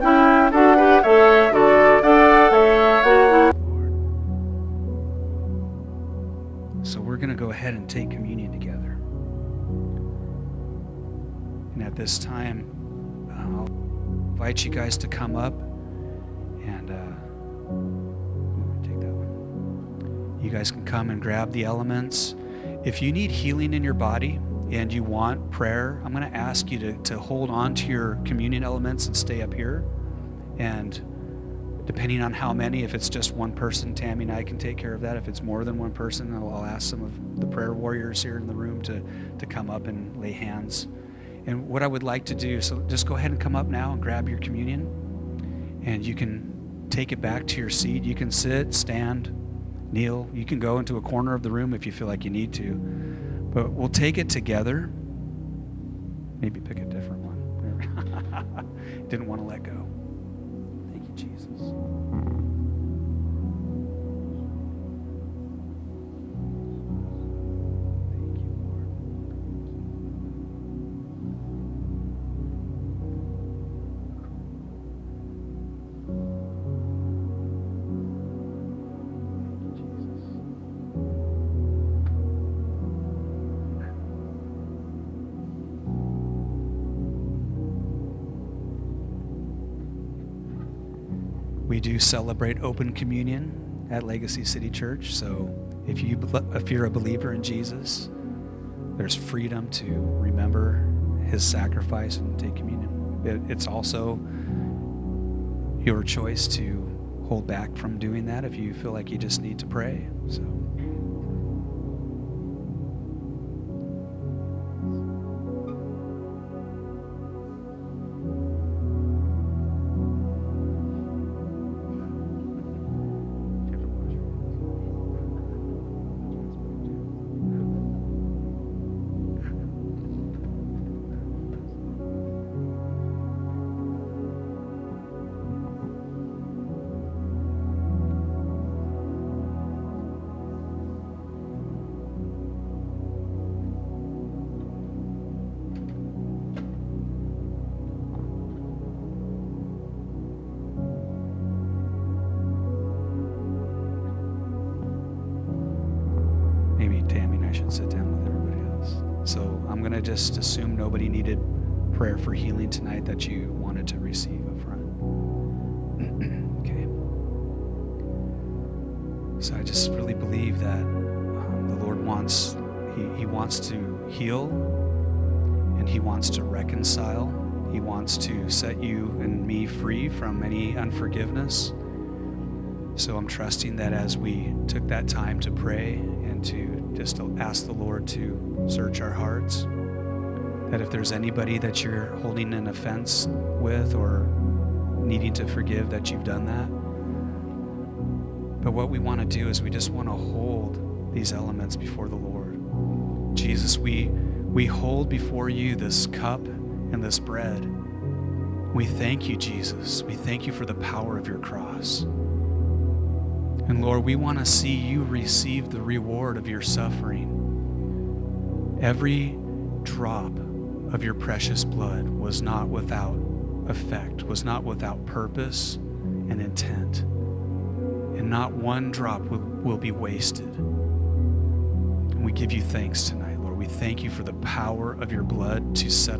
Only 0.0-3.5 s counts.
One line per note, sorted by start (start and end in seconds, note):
0.00 0.51 C#4
0.00 0.51 E4
0.00 0.50 G5
0.51 1.02 D4
0.51 0.77 F#4
0.51 0.76 A4
0.51 1.03 F#5
0.76 1.02 G4
0.76 1.01 B4
1.02 1.50 A3
1.02 1.51 A4
1.02 1.53 C#5
1.02 1.53 E5
1.50 2.00 D3
1.50 2.01 F#4
1.50 2.02 A4
1.50 2.03 D5
2.02 2.50 D4
2.02 3.03 A4
2.02 2.51 D5
2.02 2.53 F#5
2.50 3.01 A3
2.50 3.51 C#5
2.50 3.02 E5
3.02 3.51 A#3
3.02 3.28 F#4
3.02 3.51 F#5
3.28 3.51 E4